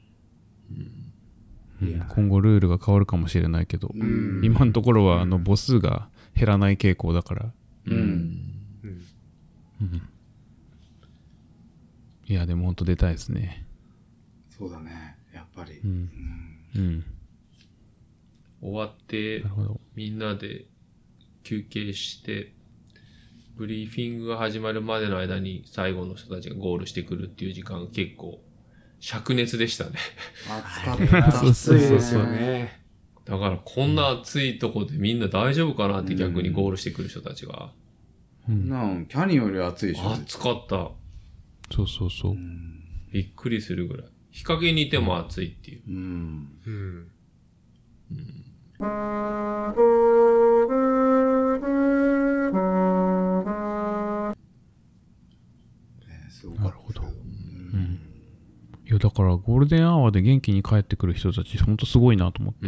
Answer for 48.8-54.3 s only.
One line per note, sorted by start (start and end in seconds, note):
48.80 49.72 G#3
49.75 50.67 A#3
50.67 51.59 C4
51.60 52.52 C#4
52.52 53.43 F#3
53.43 54.33 G#3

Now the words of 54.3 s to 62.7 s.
ねすごなるほど。うん。いや、だから golden hour で元気に帰ってくる人たち、本当すごいなと思って。